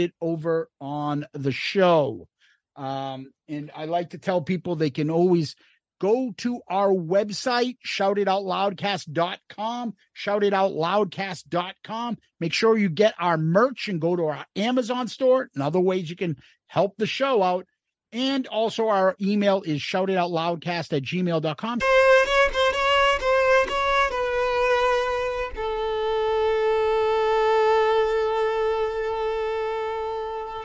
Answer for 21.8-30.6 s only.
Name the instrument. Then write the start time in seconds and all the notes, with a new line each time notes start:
violin
21.80 C5
22.25 C#5
22.53 C5
22.72 C#5
23.20 C5
23.68 C#5
24.10 B4
25.55 A4